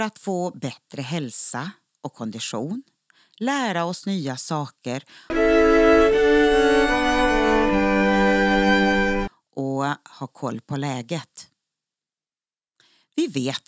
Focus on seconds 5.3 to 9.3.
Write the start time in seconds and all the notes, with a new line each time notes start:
5.30 C#4 E4 A4 E5
6.12 D4 F#5
6.51 C#4
6.88 B3 B4
7.28 A3
7.70 G3 G5